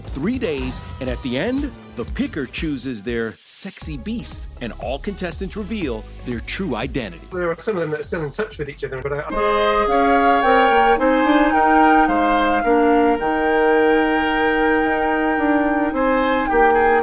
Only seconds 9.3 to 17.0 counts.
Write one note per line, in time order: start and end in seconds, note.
9.30 9.86 G#3
9.30 10.43 G#4
9.30 9.85 C5
9.30 9.87 D#5
9.87 10.42 C#4
9.87 10.99 C#5
9.87 10.42 F5
10.42 10.69 C4
10.42 10.96 A#4
10.42 10.97 G5
10.69 10.97 A#3
10.96 11.24 C4
10.96 12.61 D#4
10.96 11.53 C5
10.96 11.52 G#5
11.24 11.51 D4
11.52 12.08 D#4
11.52 12.07 A#4
11.52 12.07 G5
12.07 12.63 G#3
12.07 12.62 C5
12.07 13.17 F5
12.63 13.19 A#3
12.63 13.18 D4
12.63 15.94 A#4
13.18 14.83 D#3
13.18 17.02 D#4
13.18 15.94 G5
14.83 15.37 D#4
15.37 15.92 D4
15.92 16.47 C4
15.92 16.49 C5
15.92 16.47 G#5
16.47 17.02 A#3
16.47 16.73 G4
16.47 17.02 G5
16.73 17.01 G#4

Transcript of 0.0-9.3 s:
three days, and at the end, the picker chooses their sexy beast, and all contestants reveal their true identity. There are some of them that are still in touch with each other, but I,